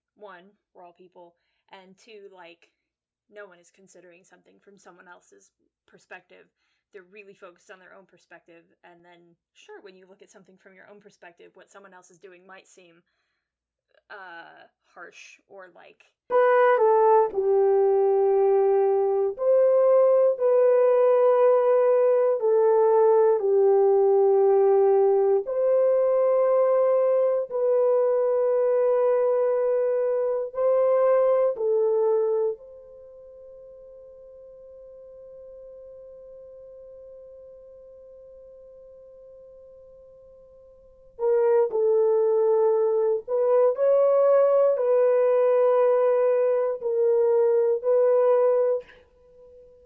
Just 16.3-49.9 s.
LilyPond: \new Staff \with { instrumentName = "horn" } { \time 4/4 \tempo 4 = 59 b'8 a'8 g'2 c''4 | b'2 a'4 g'4~ | g'4 c''2 b'4~ | b'2 c''4 a'4 |
c''1~ | c''1~ | c''8 ais'8 a'4. b'8 cis''4 | b'2 ais'4 b'4 | }